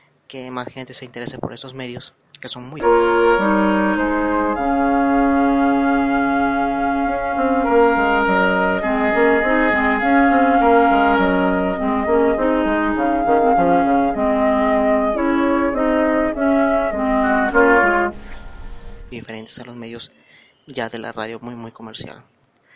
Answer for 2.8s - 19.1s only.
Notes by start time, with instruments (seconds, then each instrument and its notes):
2.80 bassoon A#3, clarinet F4, oboe A#4, flute C#5
3.37 bassoon G3, clarinet D#4
3.96 bassoon G#3, oboe G#4, flute C5
4.55 bassoon C#3, clarinet C#4, flute F5
7.05 bassoon C#4
7.36 bassoon C4
7.63 bassoon A#3, oboe A#4
7.96 bassoon G#3
8.24 bassoon F#3, flute D#5
8.81 bassoon G#3, clarinet C4, oboe G#4
9.12 bassoon A#3, clarinet C#4
9.42 bassoon C4, clarinet D#4
9.70 bassoon G#3, clarinet C4
9.99 bassoon C#4, clarinet C#4, flute F5
10.30 bassoon C4
10.60 bassoon A#3, oboe A#4
10.90 bassoon G#3
11.17 bassoon F#3, flute D#5
11.76 bassoon G#3, clarinet C4, oboe G#4
12.06 bassoon A#3, clarinet C#4
12.36 bassoon C4, clarinet D#4
12.65 bassoon G#3
12.95 bassoon C#3, flute F5
13.24 bassoon D#3, clarinet C#4
13.41 clarinet C4
13.54 bassoon F3, clarinet C#4
13.84 bassoon C#3
14.14 bassoon G#3, clarinet C4, flute D#5
15.13 bassoon C#4, clarinet E4, flute C#5
15.72 bassoon C4, clarinet D#4, flute D#5
16.34 bassoon C#4, clarinet C#4, flute E5
16.91 bassoon G#3, clarinet C4, flute D#5
17.22 oboe F#4
17.50 bassoon A#3, clarinet C#4, oboe F4, flute C#5
17.80 bassoon G#3, clarinet F4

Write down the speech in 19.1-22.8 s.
diferentes a los medios ya de la radio muy muy comercial